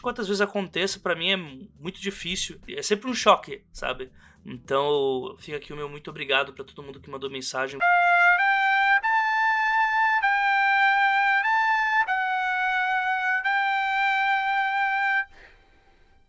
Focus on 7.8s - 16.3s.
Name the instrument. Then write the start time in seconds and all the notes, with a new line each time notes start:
trumpet
7.80 F5
8.38 G5
9.02 A5
10.21 G5
11.43 A5
12.07 F#5
13.44 G5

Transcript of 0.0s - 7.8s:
quantas vezes aconteça, para mim é muito difícil. É sempre um choque, sabe? Então, fica aqui o meu muito obrigado para todo mundo que mandou mensagem.